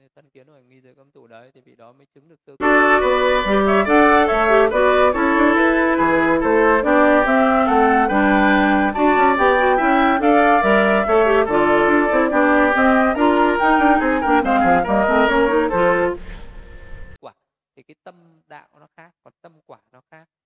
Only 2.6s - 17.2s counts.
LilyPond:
<<
  \new Staff \with { instrumentName = "flute" } { \time 4/4 \tempo 4 = 142 d''2~ d''8 e''8 fis''4 | e''4 d''4 cis''4 b'4~ | b'4 c''4 d''4 e''4 | fis''4 g''2 a''4 |
g''2 f''4 e''4~ | e''4 d''2. | dis''4 ais''4 g''4 gis''8 g''8 | f''4 dis''4 cis''4 c''4 | }
  \new Staff \with { instrumentName = "oboe" } { \time 4/4 a'4 b'4. cis''8 d''4 | cis''4 b'4 a'2 | gis'4 a'4 g'2 | a'4 b'2 d''4~ |
d''4 e''4 d''2 | cis''4 a'2 g'4~ | g'4 ais'2 gis'8 ais'8 | c''8 gis'8 ais'2 a'4 | }
  \new Staff \with { instrumentName = "clarinet" } { \time 4/4 fis'2 g'4 a'4~ | a'8 g'8 fis'4 e'2~ | e'2 d'4 c'4~ | c'4 d'2 fis'4 |
g'8 fis'8 e'4 a'4 ais'4 | a'8 g'8 f'4. e'8 d'4 | c'4 f'4 dis'4. d'8 | c'4 ais8 c'8 cis'8 dis'8 f'4 | }
  \new Staff \with { instrumentName = "bassoon" } { \time 4/4 d'4 b4 g4 d'4 | a4 b4 cis'8 d'8 e'4 | e4 a4 b4 c'4 | a4 g2 d'8 cis'8 |
b4 cis'4 d'4 g4 | a4 d4 d'8 c'8 b4 | c'4 d'4 dis'8 d'8 c'8 ais8 | gis8 f8 g8 a8 ais4 f4 | }
>>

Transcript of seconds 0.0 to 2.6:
Thân kiến rồi nghi giới cấm tủ đấy thì vị đó mới chứng được sơ